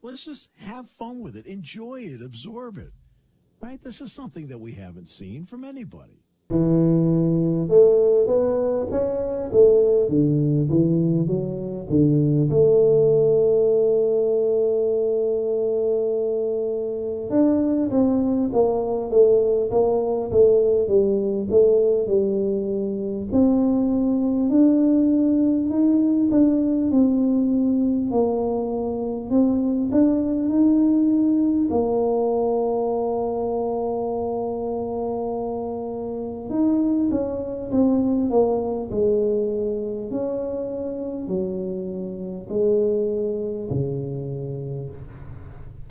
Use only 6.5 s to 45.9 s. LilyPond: \new Staff \with { instrumentName = "tuba" } { \time 4/4 \tempo 4 = 50 e4 a8 b8 cis'8 a8 d8 e8 | fis8 d8 a2.~ | a4 d'8 c'8 ais8 a8 ais8 a8 | g8 a8 g4 c'4 d'4 |
dis'8 d'8 c'4 ais4 c'8 d'8 | dis'4 ais2.~ | ais4 dis'8 cis'8 c'8 ais8 gis4 | cis'4 fis4 gis4 cis4 | }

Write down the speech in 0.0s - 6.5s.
Let's just have fun with it. Enjoy it. Absorb it right? This is something that we haven't seen from anybody.